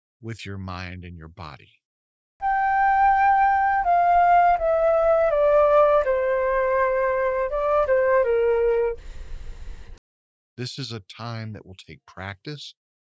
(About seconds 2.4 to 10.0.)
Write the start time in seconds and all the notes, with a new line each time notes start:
2.40 G5
3.84 F5
4.58 E5
5.30 D5
6.05 C5
7.50 D5
7.87 C5
8.24 A#4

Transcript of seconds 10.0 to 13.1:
This is a time that will take practice.